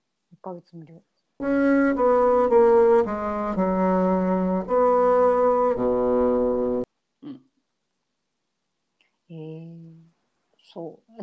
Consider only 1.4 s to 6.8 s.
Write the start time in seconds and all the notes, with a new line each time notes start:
1.40 C#4
1.95 B3
2.49 A#3
3.05 G#3
3.55 F#3
4.67 B3
5.75 B2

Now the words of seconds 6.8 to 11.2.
うん。へえそう。